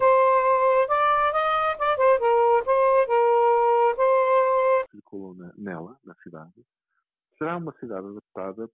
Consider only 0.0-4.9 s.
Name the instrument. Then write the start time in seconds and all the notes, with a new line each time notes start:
saxophone
0.00 C5
0.88 D5
1.32 D#5
1.78 D5
1.97 C5
2.19 A#4
2.65 C5
3.06 A#4
3.97 C5